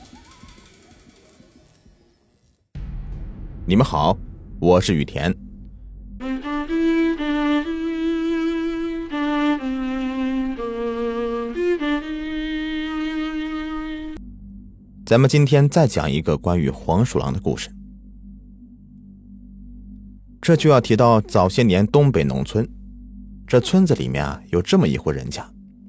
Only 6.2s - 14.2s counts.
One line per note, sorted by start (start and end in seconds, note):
6.20 6.41 C4
6.43 6.67 D4
6.68 7.17 E4
7.17 7.64 D4
7.64 9.09 E4
9.10 9.58 D4
9.58 10.55 C4
10.57 11.54 A#3
11.55 11.79 F4
11.79 12.01 D4
12.01 14.17 D#4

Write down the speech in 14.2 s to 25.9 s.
咱们今天再讲一个关于黄鼠狼的故事。这就要提到早些年东北农村。这村子里面啊，有这么一户人家，